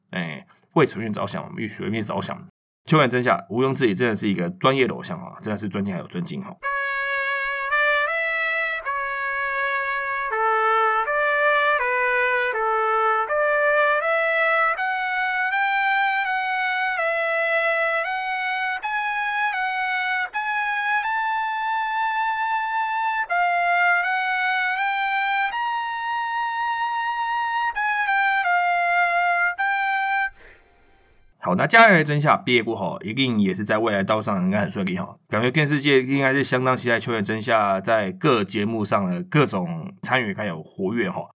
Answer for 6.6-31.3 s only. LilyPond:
\new Staff \with { instrumentName = "trumpet" } { \time 4/4 \tempo 4 = 81 cis''4. d''8 e''4 cis''4~ | cis''4 a'4 d''4 b'4 | a'4 d''4 e''4 fis''4 | g''4 fis''4 e''4. fis''8~ |
fis''8 gis''4 fis''4 gis''4 a''8~ | a''2~ a''8 f''4 fis''8~ | fis''8 g''4 ais''2~ ais''8~ | ais''8 gis''8 g''8 f''4. g''4 | }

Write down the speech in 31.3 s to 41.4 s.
好，那加原真夏毕业过后，一定也是在未来道路上应该很顺利哈。感觉电视界应该是相当期待秋元真夏在各节目上的各种参与还有活跃哈，